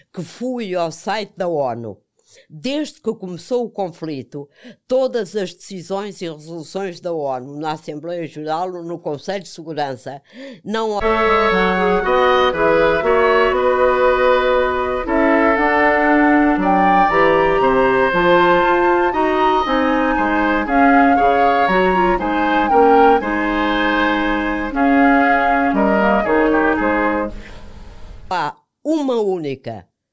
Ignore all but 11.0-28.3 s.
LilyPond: <<
  \new Staff \with { instrumentName = "flute" } { \time 4/4 \tempo 4 = 118 e''4 fis''2 e''4~ | e''4 dis''2. | e''4 fis''2 g''4 | ais''2 a''2 |
ais''4 gis''2 f''4~ | f''4 ais''4 gis''4 g''4 | gis''2. f''4~ | f''4 dis''4 cis''4 c''4 | }
  \new Staff \with { instrumentName = "oboe" } { \time 4/4 cis''2 dis''4 b'4 | cis''4 b'2. | a'2. d''4~ | d''4 c''2. |
dis''2 c''4 gis'4 | cis''2 c''4 ais'4 | c''2. gis'4~ | gis'4 ais'4 gis'8 g'8 gis'4 | }
  \new Staff \with { instrumentName = "clarinet" } { \time 4/4 a'4. gis'8 fis'4 gis'4 | fis'1 | e'4 d'2. | g'2 f'2 |
fis'4 dis'2 cis'4 | gis'4 fis'8 f'8 dis'4 cis'4 | dis'2. cis'4~ | cis'4. ais8 dis'2 | }
  \new Staff \with { instrumentName = "bassoon" } { \time 4/4 a8 gis8 fis4 b4 e4 | ais4 b2. | cis'4 d'2 fis4 | e4 c4 f4 f'4 |
dis'4 c'4 gis4 cis'4 | cis4 fis4 gis4 ais4 | gis2. cis'4~ | cis'4 g4 dis4 gis4 | }
>>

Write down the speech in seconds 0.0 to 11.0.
que fui ao site da ONU Desde que começou o conflito, todas as decisões e resoluções da ONU, na Assembleia Geral ou no Conselho de Segurança, não